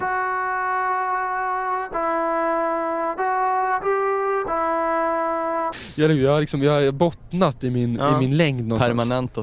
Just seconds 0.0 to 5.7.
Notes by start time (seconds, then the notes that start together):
0.00 F#4
1.93 E4
3.17 F#4
3.81 G4
4.47 E4